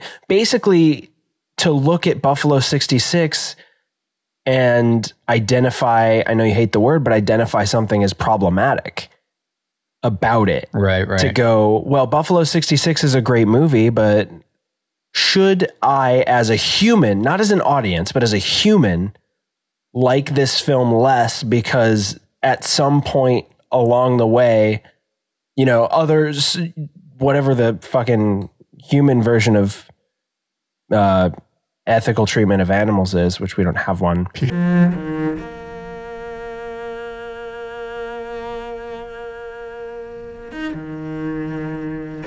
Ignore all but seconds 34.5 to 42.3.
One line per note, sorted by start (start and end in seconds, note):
34.50 34.93 F3
34.94 35.37 D#3
35.38 40.52 A#3
40.52 40.73 D#4
40.73 42.23 D#3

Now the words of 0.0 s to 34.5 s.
basically to look at buffalo 66 and identify i know you hate the word but identify something as problematic about it Right, right. to go, well, Buffalo 66 is a great movie, but should I, as a human, not as an audience, but as a human, like this film less because at some point along the way, you know, others, whatever the fucking human version of uh, ethical treatment of animals is, which we don't have one,